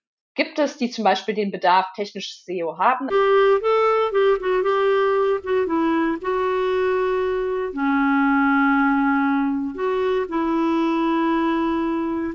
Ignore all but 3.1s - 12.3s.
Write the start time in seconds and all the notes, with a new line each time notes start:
3.10 G4
3.60 A4
4.12 G4
4.40 F#4
4.62 G4
5.43 F#4
5.66 E4
6.21 F#4
7.72 C#4
9.74 F#4
10.29 E4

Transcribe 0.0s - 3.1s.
gibt es, die zum Beispiel den Bedarf technisches SEO haben.